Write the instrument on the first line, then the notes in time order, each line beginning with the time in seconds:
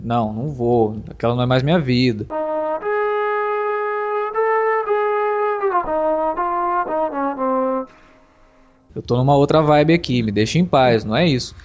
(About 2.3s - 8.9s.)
trombone
2.30 D#4
2.81 G#4
4.34 A4
4.86 G#4
5.60 G4
5.71 F4
5.86 D#4
6.36 F4
6.87 D#4
7.11 C#4
7.36 C4